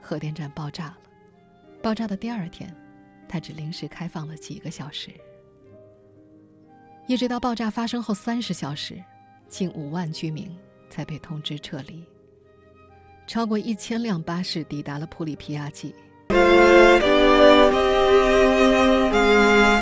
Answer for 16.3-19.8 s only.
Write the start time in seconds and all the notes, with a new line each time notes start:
16.30 A3 F4 C5 F5
17.00 B3 D4 G4 D5
17.69 C4 D#5
19.09 G#3 G#4 F5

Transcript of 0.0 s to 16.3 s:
核电站爆炸了。爆炸的第二天，它只临时开放了几个小时。一直到爆炸发生后三十小时，近五万居民才被通知撤离。超过一千辆巴士抵达了普里皮亚季，